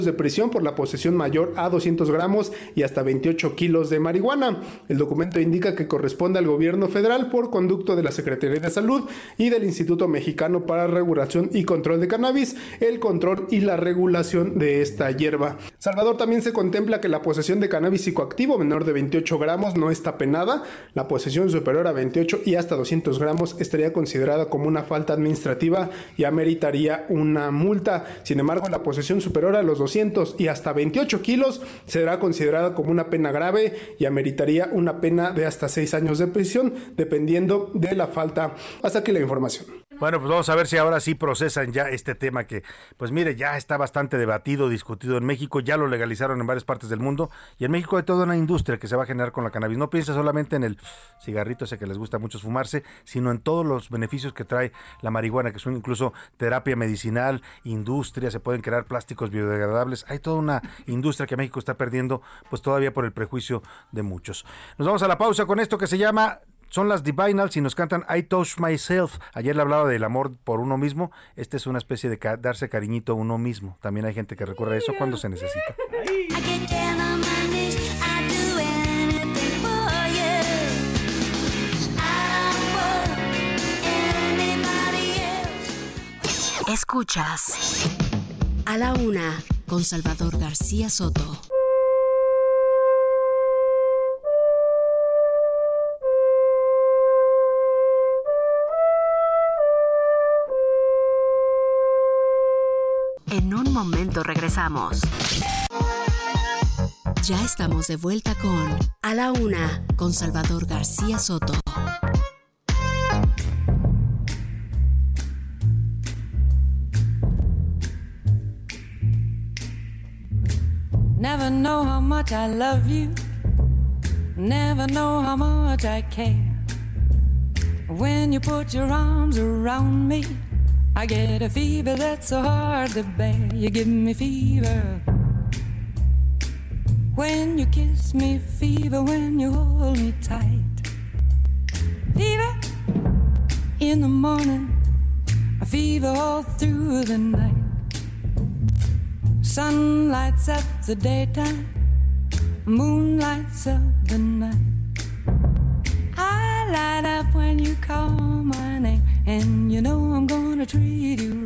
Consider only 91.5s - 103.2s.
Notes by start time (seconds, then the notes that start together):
91.50 C5
94.23 D5
96.01 C5
98.25 D5
98.69 E5
99.58 D5
100.48 C5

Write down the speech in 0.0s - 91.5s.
de prisión por la posesión mayor a 200 gramos y hasta 28 kilos de marihuana. El documento indica que corresponde al gobierno federal por conducto de la Secretaría de Salud y del Instituto Mexicano para Regulación y Control de Cannabis, el control y la regulación de esta hierba. Salvador también se contempla que la posesión de cannabis psicoactivo menor de 28 gramos no está penada, la posesión superior a 28 y hasta 200 gramos estaría considerada como una falta administrativa y ameritaría una multa. Sin embargo, la posesión superior a los 200 y hasta 28 kilos será considerada como una pena grave y ameritaría una pena de hasta 6 años de prisión, dependiendo de la falta. Hasta aquí la información. Bueno, pues vamos a ver si ahora sí procesan ya este tema que, pues mire, ya está bastante debatido, discutido en México, ya lo legalizaron en varias partes del mundo y en México hay toda una industria que se va a generar con la cannabis. No piensa solamente en el cigarrito ese que les gusta mucho fumarse, sino en todos los beneficios que trae la marihuana, que son incluso terapia medicinal, industria, se pueden crear plásticos biodegradables. Hay toda una industria que México está perdiendo, pues todavía por el prejuicio de muchos. Nos vamos a la pausa con esto que se llama son las Divinals y nos cantan I Touch Myself. Ayer le hablaba del amor por uno mismo. Esta es una especie de darse cariñito a uno mismo. También hay gente que recurre a eso cuando se necesita. Escuchas a la una con Salvador García Soto.